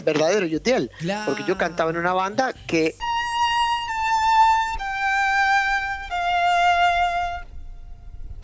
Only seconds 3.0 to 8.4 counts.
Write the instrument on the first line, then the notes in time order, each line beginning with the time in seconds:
violin
3.00 A#5
3.88 A5
4.78 G5
6.10 F5